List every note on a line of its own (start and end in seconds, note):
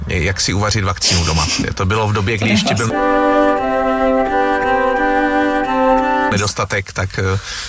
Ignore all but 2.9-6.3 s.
2.90 3.60 B3
2.90 3.57 D4
2.90 6.31 G4
2.90 3.59 D5
3.57 4.25 C4
3.57 4.28 C4
3.57 4.29 E5
4.28 5.65 B3
4.28 4.62 D4
4.28 5.66 G5
4.63 4.96 C4
4.96 5.64 D4
5.64 5.98 C4
5.64 6.31 C4
5.64 6.31 A5
5.99 6.31 D4